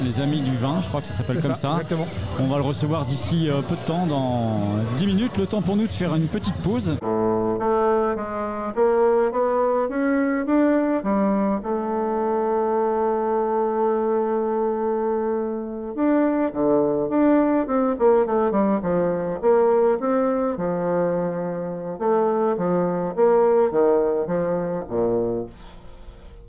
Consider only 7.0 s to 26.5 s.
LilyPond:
\new Staff \with { instrumentName = "bassoon" } { \time 4/4 \tempo 4 = 104 a,4 a4 gis4 ais4 | b4 cis'4 d'4 g4 | a1~ | a2.~ a8 d'8~ |
d'8 d4 d'4 c'8 ais8 a8 | g8 f4 ais4 c'4 f8~ | f2 a4 f4 | ais4 dis4 f4 ais,4 | }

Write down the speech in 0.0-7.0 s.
les amis du vin, je crois que ça s'appelle comme ça, ça. exactement. On va le recevoir d'ici euh, peu de temps, dans 10 minutes, le temps pour nous de faire une petite pause.